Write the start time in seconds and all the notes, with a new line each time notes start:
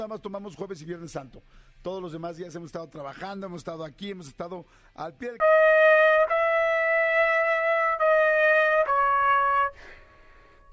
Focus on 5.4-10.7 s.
5.40 D#5
6.29 E5
7.99 D#5
8.86 C#5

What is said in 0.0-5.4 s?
nada más tomamos jueves y viernes santo. Todos los demás días hemos estado trabajando, hemos estado aquí, hemos estado al pie del